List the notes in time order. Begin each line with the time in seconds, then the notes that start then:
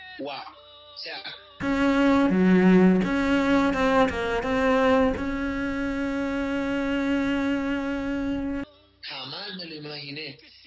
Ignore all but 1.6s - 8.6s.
1.61 C#4
2.30 F#3
3.04 C#4
3.73 C4
4.09 A#3
4.42 C4
5.16 C#4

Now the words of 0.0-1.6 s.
wow, o sea,